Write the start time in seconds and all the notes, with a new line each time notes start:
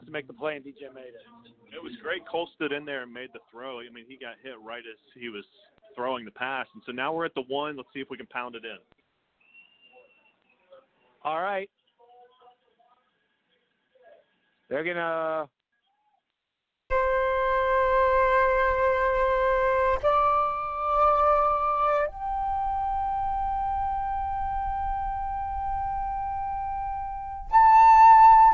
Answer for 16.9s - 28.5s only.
16.90 C5
20.03 D5
22.07 G5
27.50 A5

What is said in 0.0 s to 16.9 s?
to make the play, and DJ made it. It was great. Cole stood in there and made the throw. I mean, he got hit right as he was throwing the pass, and so now we're at the one. Let's see if we can pound it in. All right. They're gonna.